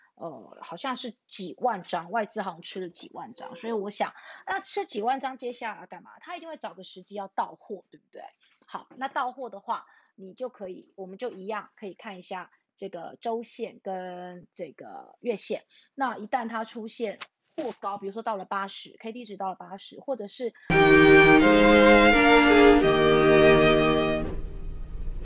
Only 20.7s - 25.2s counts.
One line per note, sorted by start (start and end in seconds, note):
20.70 21.42 D#3
20.70 22.13 D#4
20.70 21.41 G4
20.70 21.39 G5
21.39 22.12 G#3
21.39 22.11 C5
21.39 22.81 F5
22.11 22.83 A#3
22.11 22.84 D4
22.11 22.46 A#4
22.48 22.80 G#4
22.80 24.24 D#3
22.80 24.25 A#3
22.80 24.21 G4
22.80 24.22 D#5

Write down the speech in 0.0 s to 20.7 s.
呃，好像是几万张，外资好像吃了几万张，所以我想，那吃几万张，接下来干嘛？他一定会找个时机要到货，对不对？好，那到货的话，你就可以，我们就一样可以看一下这个周线跟这个月线。那一旦它出现 过高，比如说到了八十，K D 值到了八十，或者是